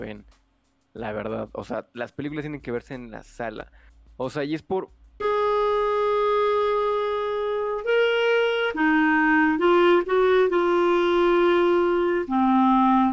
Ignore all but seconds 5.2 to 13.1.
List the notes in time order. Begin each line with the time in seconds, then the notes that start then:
5.20 G#4
7.84 A#4
8.74 D#4
9.58 F4
10.06 F#4
10.49 F4
12.27 C4